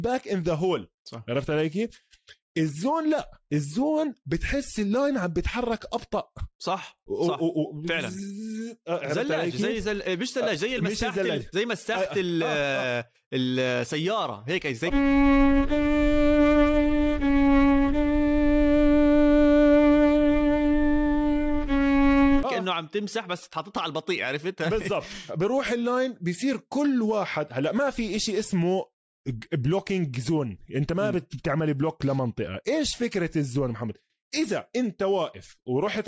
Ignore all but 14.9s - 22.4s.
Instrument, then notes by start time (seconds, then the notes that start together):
viola
14.90 C#4
15.69 D4
17.19 C#4
17.92 D4
21.67 C#4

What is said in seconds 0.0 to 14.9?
back in the hole عرفت علي كيف؟ ال zone لا ال zone بتحس ال line عم بيتحرك أبطأ. صح صح. و... فعلا. آه، زلاج زي زل... مش زلاج زي المساحة زي مساحة آه، ال... آه. السيارة هيك زي